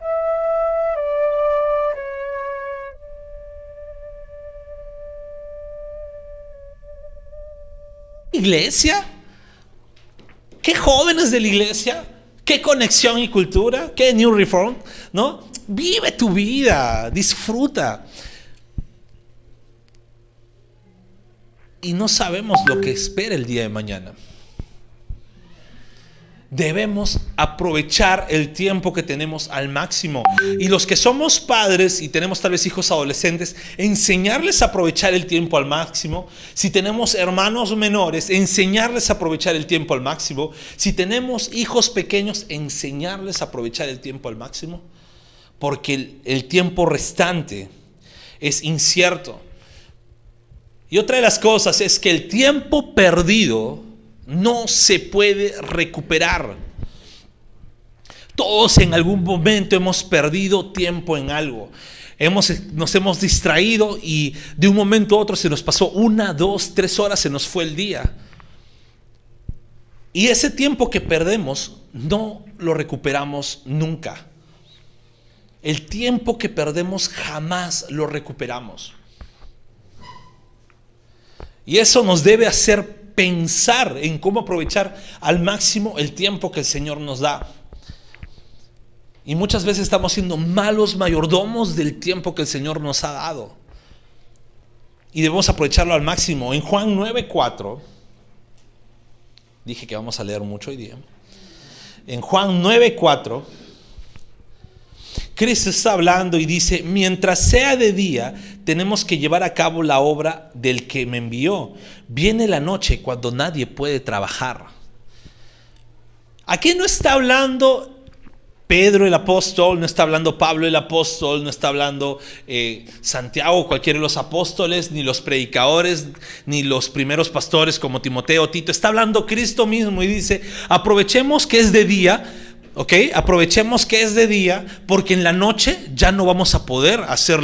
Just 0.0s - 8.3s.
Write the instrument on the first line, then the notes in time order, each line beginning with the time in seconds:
flute
0.00 E5
0.96 D5
1.94 C#5
2.92 D5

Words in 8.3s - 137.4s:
iglesia? ¿Qué jóvenes de la iglesia? ¿Qué conexión y cultura? ¿Qué New Reform? ¿No? Vive tu vida, disfruta. y no sabemos lo que espera el día de mañana. Debemos aprovechar el tiempo que tenemos al máximo. Y los que somos padres y tenemos tal vez hijos adolescentes, enseñarles a aprovechar el tiempo al máximo. Si tenemos hermanos menores, enseñarles a aprovechar el tiempo al máximo. Si tenemos hijos pequeños, enseñarles a aprovechar el tiempo al máximo. Porque el, tiempo restante es incierto. Y otra de las cosas es que el tiempo perdido no se puede recuperar. Todos en algún momento hemos perdido tiempo en algo. Hemos, nos hemos distraído y de un momento a otro se nos pasó una, dos, tres horas, se nos fue el día. Y ese tiempo que perdemos no lo recuperamos nunca. El tiempo que perdemos jamás lo recuperamos. Y eso nos debe hacer pensar en cómo aprovechar al máximo el tiempo que el Señor nos da. Y muchas veces estamos siendo malos mayordomos del tiempo que el Señor nos ha dado. Y debemos aprovecharlo al máximo. En Juan 9:4, dije que vamos a leer mucho hoy día. En Juan 9:4 Cristo está hablando y dice, mientras sea de día, tenemos que llevar a cabo la obra del que me envió. Viene la noche cuando nadie puede trabajar. Aquí no está hablando Pedro el apóstol, no está hablando Pablo el apóstol, no está hablando eh, Santiago, cualquiera de los apóstoles, ni los predicadores, ni los primeros pastores como Timoteo, Tito. Está hablando Cristo mismo y dice, aprovechemos que es de día ¿ok? Aprovechemos que es de día porque en la noche ya no vamos a poder hacer